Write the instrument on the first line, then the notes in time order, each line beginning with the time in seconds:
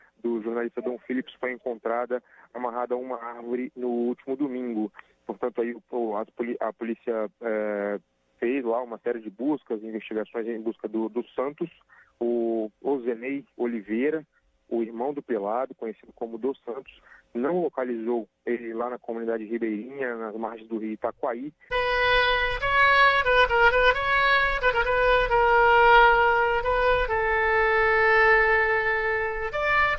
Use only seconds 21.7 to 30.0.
oboe
21.70 B4
22.61 C#5
23.24 B4
23.49 A#4
23.71 B4
23.94 C#5
24.61 B4
24.73 A#4
24.84 B4
25.29 A#4
26.63 B4
27.08 A4
29.52 D5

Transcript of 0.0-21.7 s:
do jornalista Dom Phillips foi encontrada amarrada a uma árvore no último domingo. Portanto, aí a, polícia é, fez lá uma série de buscas, investigações em busca do, do Santos, o Ozenei Oliveira, o irmão do Pelado, conhecido como Dos Santos, não localizou ele lá na comunidade ribeirinha, nas margens do rio Itaquaí,